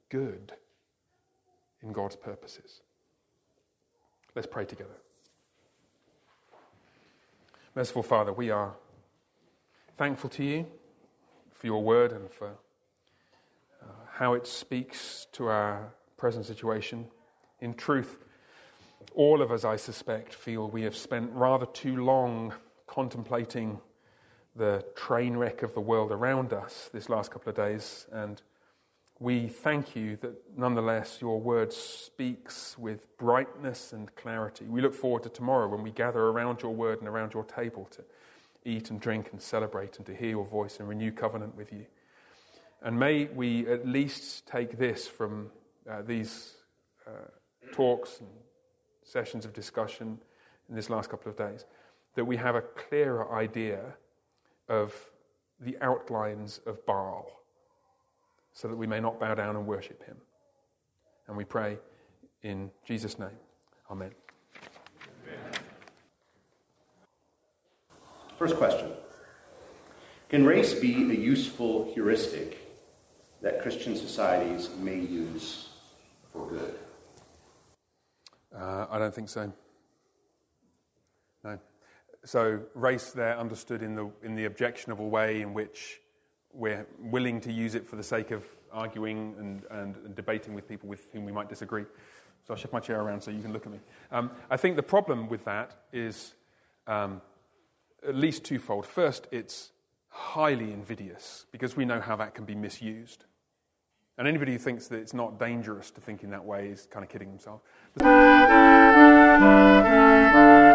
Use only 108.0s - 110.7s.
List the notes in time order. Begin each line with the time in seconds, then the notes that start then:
108.00 B3 D4 B4 G5
108.46 C#4 E4 A4
108.91 D4 F#5
109.39 G3 B4 E5
109.83 A3 C#4 A4
110.30 D3 D4 F5